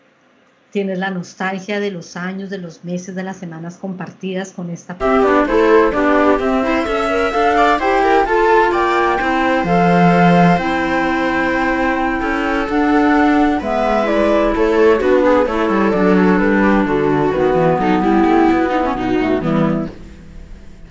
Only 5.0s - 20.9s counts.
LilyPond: <<
  \new Staff \with { instrumentName = "flute" } { \time 4/4 \tempo 4 = 129 e''8 d''8 c''4 d''4 e''4~ | e''4 f''4 g''4 a''4 | g''2 f''2 | g''1~ |
g''8 fis''2 e''4 d''8~ | d''8 cis''4 b'4 cis''4 d''8 | cis''8 b'4 a'4 b'4 a'8 | g'4 fis'8 e'8 fis'4 e'4 | }
  \new Staff \with { instrumentName = "viola" } { \time 4/4 g'4 a'4 g'4. c''8 | e''4. d''8 c''8 ais'8 a'4 | d''4 c''2.~ | c''2.~ c''8 a'8~ |
a'2~ a'8 b'4.~ | b'8 a'4 fis'8 gis'8 a'4.~ | a'4 g'8 fis'2 dis'8 | e'4. dis'16 cis'16 dis'4 b4 | }
  \new Staff \with { instrumentName = "clarinet" } { \time 4/4 c'8 d'8 e'4 d'4 c'8 e'8 | a'8 ais'8 a'4 g'4 f'4~ | f'4 e'4 a'2 | e'1~ |
e'8 d'2 b4 e'8~ | e'4. d'4 e'4 d'8~ | d'2~ d'8 b4.~ | b2~ b8 a8 g4 | }
  \new Staff \with { instrumentName = "cello" } { \time 4/4 c'8 b8 a4 b4 c'4 | cis'4 d'4 e'4 f'4 | ais4 c'4 f2 | c'2.~ c'8 cis'8~ |
cis'8 d'2 gis4.~ | gis8 a4 b4 a8 g8 fis8~ | fis8 g4 d4 dis8 e8 fis8 | g8 a8 b4 b,4 e4 | }
>>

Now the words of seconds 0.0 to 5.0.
Tienes la nostalgia de los años, de los meses, de las semanas compartidas con esta